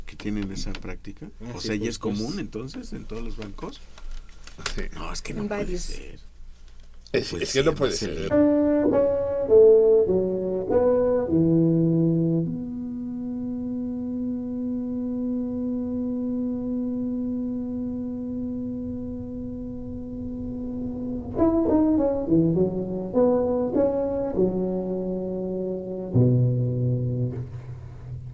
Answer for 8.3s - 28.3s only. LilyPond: \new Staff \with { instrumentName = "tuba" } { \time 4/4 \tempo 4 = 101 d'4 cis'4 a4 fis4 | b4 e2 b4~ | b1~ | b1~ |
b1~ | b2 e'8 dis'8 cis'8 e8 | fis4 b4 cis'4 fis4~ | fis2 b,2 | }